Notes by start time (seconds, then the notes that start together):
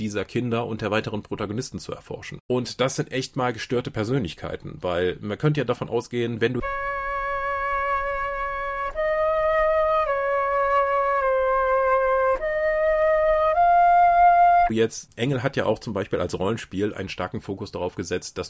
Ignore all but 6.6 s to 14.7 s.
6.61 C#5
8.94 D#5
10.06 C#5
11.22 C5
12.39 D#5
13.53 F5